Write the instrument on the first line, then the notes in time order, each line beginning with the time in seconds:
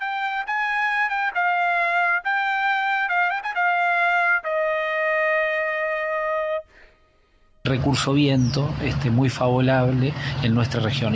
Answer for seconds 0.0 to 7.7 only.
trumpet
0.00 G5
0.46 G#5
1.09 G5
1.34 F5
2.24 G5
3.09 F5
3.30 G5
3.43 G#5
3.55 F5
4.43 D#5